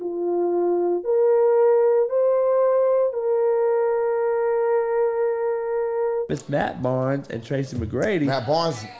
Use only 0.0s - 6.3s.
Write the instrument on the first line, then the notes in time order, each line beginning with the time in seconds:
horn
0.00 F4
1.03 A#4
2.09 C5
3.13 A#4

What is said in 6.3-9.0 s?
It's Matt Barnes and Tracy McGrady. Matt Barnes'